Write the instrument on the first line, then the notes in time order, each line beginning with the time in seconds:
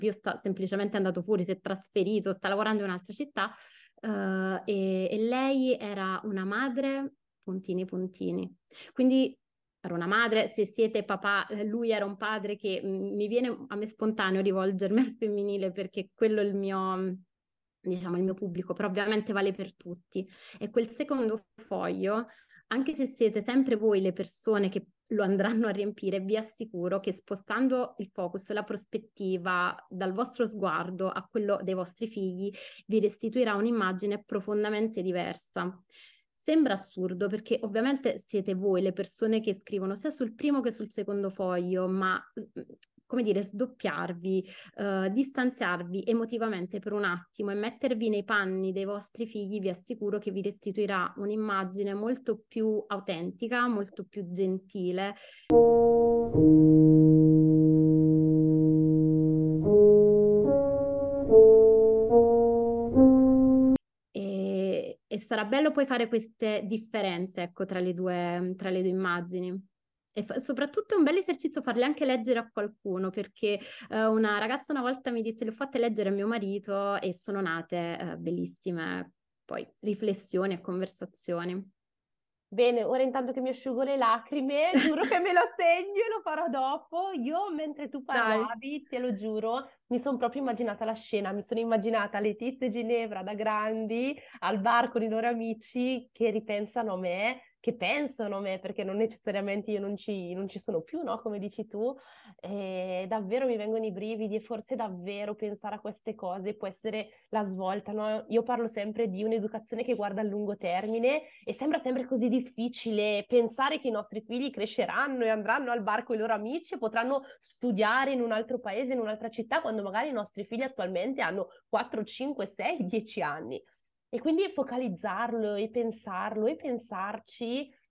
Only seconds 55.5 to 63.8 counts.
tuba
55.50 A#3
56.34 D#3
59.64 G#3
60.44 C#4
61.29 A3
62.09 A#3
62.95 C4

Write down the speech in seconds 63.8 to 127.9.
e, e sarà bello poi fare queste differenze, ecco, tra le due, tra le due immagini. E fa- soprattutto è un bel esercizio farle anche leggere a qualcuno, perché uh, una ragazza una volta mi disse le ho fatte leggere a mio marito e sono nate uh, bellissime poi riflessioni e conversazioni. Bene, ora intanto che mi asciugo le lacrime, giuro che me lo segno e lo farò dopo. Io mentre tu parlavi, Dai. te lo giuro, mi sono proprio immaginata la scena, mi sono immaginata le tizie Ginevra da grandi al bar con i loro amici che ripensano a me che pensano a me, perché non necessariamente io non ci, non ci sono più, no? Come dici tu, e davvero mi vengono i brividi e forse davvero pensare a queste cose può essere la svolta, no? Io parlo sempre di un'educazione che guarda a lungo termine e sembra sempre così difficile pensare che i nostri figli cresceranno e andranno al bar con i loro amici e potranno studiare in un altro paese, in un'altra città, quando magari i nostri figli attualmente hanno 4, 5, 6, 10 anni. E quindi focalizzarlo e pensarlo e pensarci,